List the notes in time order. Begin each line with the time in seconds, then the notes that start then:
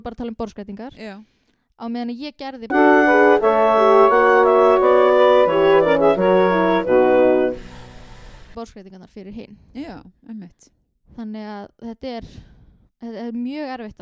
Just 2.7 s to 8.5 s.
2.70 D4 F#4 A4 F#5
3.04 G#4 B4
3.41 A3 A4 C#5 E5
3.77 G4
4.09 A#3 F#4 F#5
4.44 E5
4.80 B3 D5
5.16 B4
5.46 E3 G4 C#5
5.80 C#4 A#4 D5
5.97 G#4 E5
6.15 F#3 F#4 A#4 C#5
6.50 E4
6.84 B2 D#4 F#4 B4